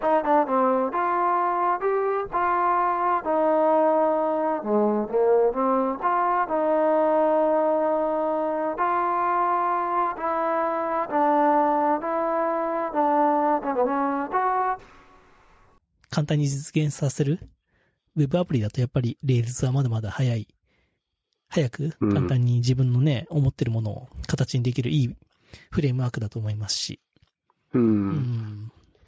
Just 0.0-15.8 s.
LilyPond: \new Staff \with { instrumentName = "trombone" } { \time 4/4 \tempo 4 = 130 dis'8 d'8 c'4 f'2 | g'4 f'2 dis'4~ | dis'2 gis4 ais4 | c'4 f'4 dis'2~ |
dis'2. f'4~ | f'2 e'2 | d'2 e'2 | d'4. cis'16 b16 cis'4 fis'4 | }